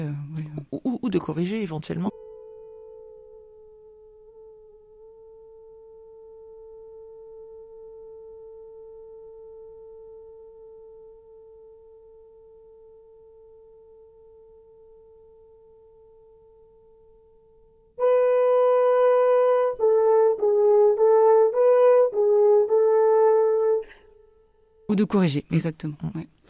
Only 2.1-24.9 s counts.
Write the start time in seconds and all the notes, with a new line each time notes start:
2.10 A4
17.98 B4
19.79 A4
20.38 G#4
20.97 A4
21.53 B4
22.12 G#4
22.68 A4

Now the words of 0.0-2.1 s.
Euh, ou, ou, de corriger éventuellement.